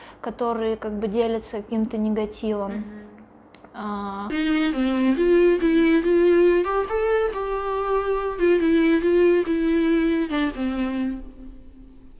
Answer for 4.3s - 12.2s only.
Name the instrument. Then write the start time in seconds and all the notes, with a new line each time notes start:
viola
4.30 D#4
4.72 C4
5.16 F4
5.61 E4
6.03 F4
6.64 G4
6.89 A4
7.33 G4
8.39 F4
8.59 E4
9.01 F4
9.45 E4
10.29 D4
10.55 C4